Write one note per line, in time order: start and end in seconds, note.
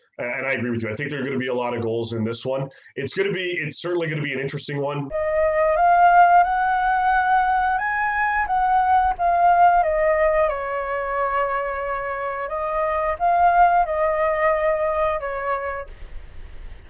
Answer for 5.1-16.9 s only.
5.10 5.76 D#5
5.76 6.43 F5
6.43 7.78 F#5
7.78 8.45 G#5
8.46 9.14 F#5
9.18 9.83 F5
9.83 10.48 D#5
10.48 12.48 C#5
12.48 13.16 D#5
13.19 13.85 F5
13.85 15.19 D#5
15.19 15.87 C#5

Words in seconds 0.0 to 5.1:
And I agree with you. I think there are going to be a lot of goals in this one. It's going to be, it's certainly going to be an interesting one.